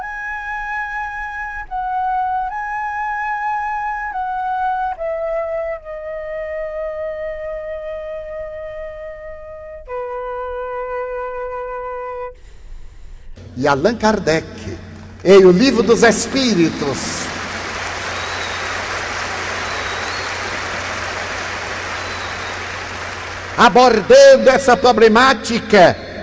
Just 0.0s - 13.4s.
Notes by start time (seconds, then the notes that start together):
0.00 G#5
1.68 F#5
2.49 G#5
4.12 F#5
4.97 E5
5.78 D#5
9.87 B4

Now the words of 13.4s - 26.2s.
E Allan Kardec, em O Livro dos Espíritos, abordando essa problemática,